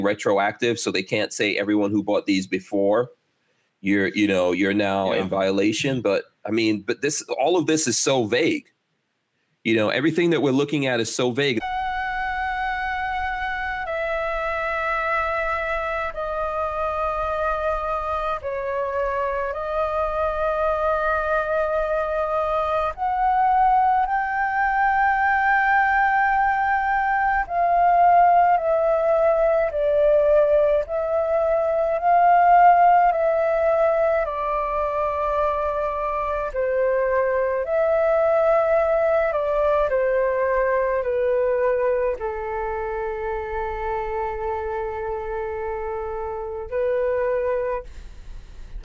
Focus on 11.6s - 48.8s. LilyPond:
\new Staff \with { instrumentName = "flute" } { \time 4/4 \tempo 4 = 53 fis''2 e''2 | dis''2 cis''4 dis''4~ | dis''2 fis''4 g''4~ | g''2 f''4 e''4 |
d''4 e''4 f''4 e''4 | d''2 c''4 e''4~ | e''8 d''8 c''4 b'4 a'4~ | a'2. b'4 | }